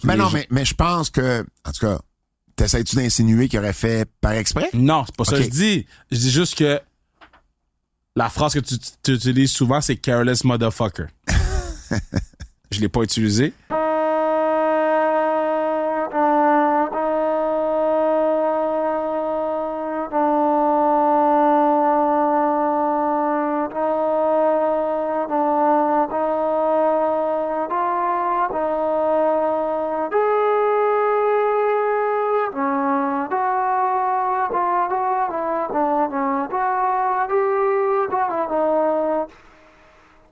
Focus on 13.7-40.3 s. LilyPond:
\new Staff \with { instrumentName = "trombone" } { \time 4/4 \tempo 4 = 75 dis'2. d'4 | dis'1 | d'1~ | d'8 dis'2 d'4 dis'8~ |
dis'4. f'4 dis'4.~ | dis'8 gis'2. cis'8~ | cis'8 fis'4. f'8 fis'8 e'8 d'8 | cis'8 fis'4 g'4 fis'16 e'16 dis'4 | }